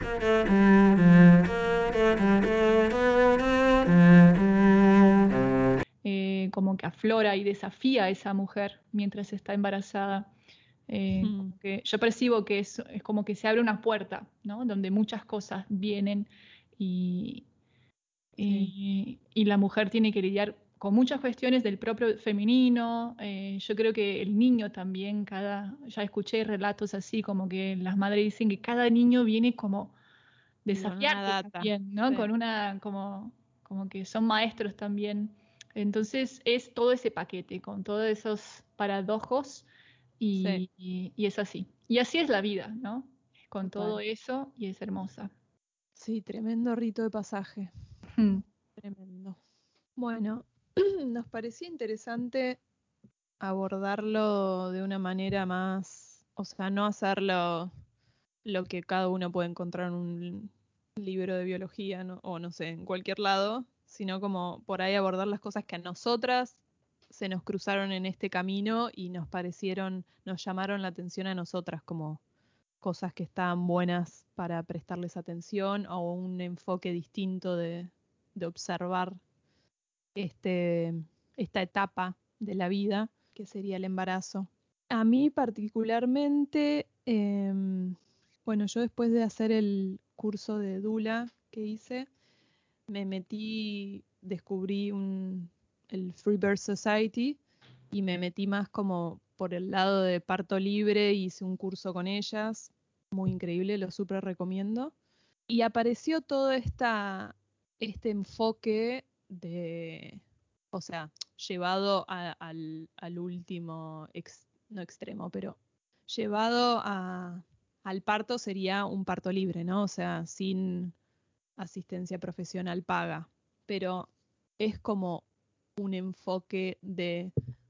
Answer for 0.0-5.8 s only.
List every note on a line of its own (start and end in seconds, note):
0.02 0.21 A#3
0.21 0.45 A3
0.48 0.96 G3
0.97 1.45 F3
1.46 1.93 A#3
1.93 2.17 A3
2.18 2.42 G3
2.44 2.91 A3
2.91 3.39 B3
3.39 3.86 C4
3.86 4.34 F3
4.37 5.30 G3
5.30 5.78 C3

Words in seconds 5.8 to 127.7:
eh, como que aflora y desafía a esa mujer mientras está embarazada. Eh, como que yo percibo que es, es como que se abre una puerta, ¿no? Donde muchas cosas vienen y, y, y la mujer tiene que lidiar con muchas cuestiones del propio femenino. eh, yo creo que el niño también, cada, ya escuché relatos así, como que las madres dicen que cada niño viene como desafiarte también, ¿no? sí. Con una, como, como que son maestros también. Entonces es todo ese paquete, con todos esos paradojos y, Sí. y- y es así. Y así es la vida, ¿no? Con todo eso y es hermosa. Sí, tremendo rito de pasaje. Mm. Tremendo. Bueno, nos parecía interesante abordarlo de una manera más, o sea, no hacerlo lo que cada uno puede encontrar en un libro de biología ¿no? o no sé, en cualquier lado, sino como por ahí abordar las cosas que a nosotras se nos cruzaron en este camino y nos parecieron, nos llamaron la atención a nosotras como cosas que estaban buenas para prestarles atención o un enfoque distinto de, observar este, esta etapa de la vida, que sería el embarazo. A mí particularmente, em, bueno, yo después de hacer el curso de Dula que hice, me metí, descubrí un, el Free Birth Society y me metí más como por el lado de parto libre, hice un curso con ellas, muy increíble, lo súper recomiendo. Y apareció todo esta, este enfoque de, o sea, llevado al, al último, no extremo, pero llevado a, al parto sería un parto libre, ¿no? O sea, sin asistencia profesional paga. Pero es como un enfoque de